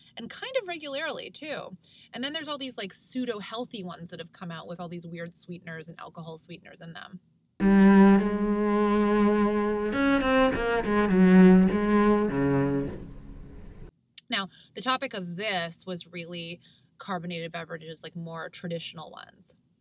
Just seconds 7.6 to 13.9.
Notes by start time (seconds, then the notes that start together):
7.60 G3
8.19 G#3
9.92 C#4
10.21 C4
10.54 A#3
10.84 G#3
11.08 F#3
11.71 G#3
12.28 C#3